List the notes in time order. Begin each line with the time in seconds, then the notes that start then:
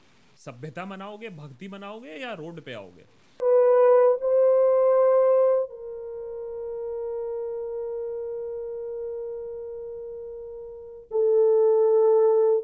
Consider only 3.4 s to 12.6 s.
3.40 B4
4.20 C5
5.69 A#4
11.11 A4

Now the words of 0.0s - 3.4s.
सभ्यता मनाओगे भक्ति मनाओगे या रोड पे आओगे